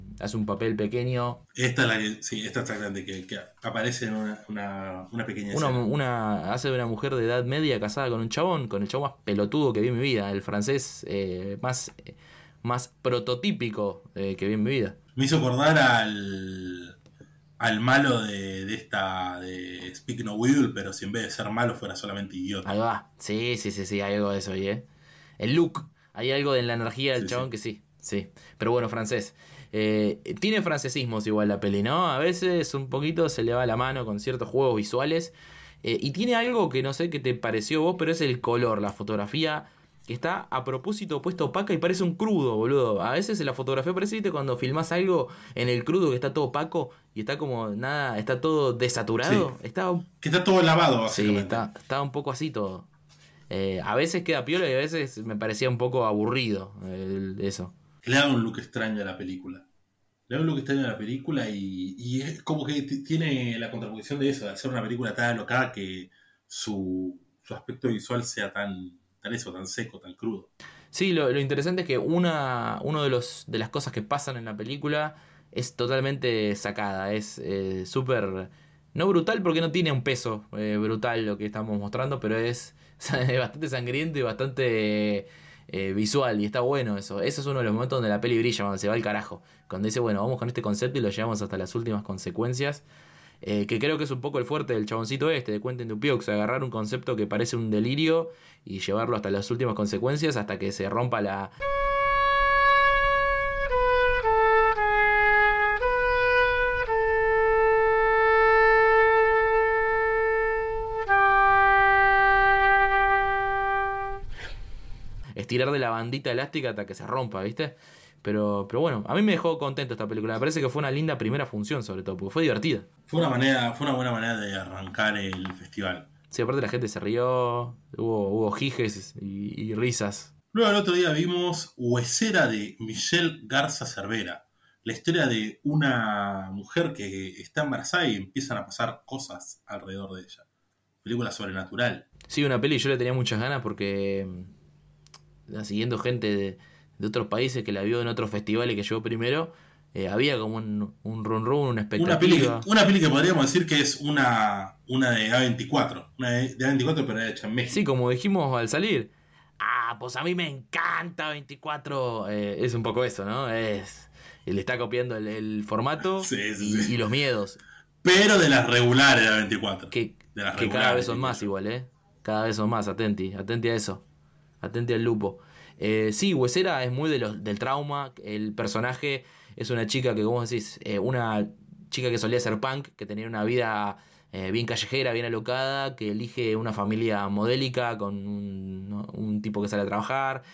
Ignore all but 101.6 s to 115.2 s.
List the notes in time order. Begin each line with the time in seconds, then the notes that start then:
101.60 C#5
103.70 B4
104.22 A4
104.75 G#4
105.80 B4
106.87 A4
111.06 G4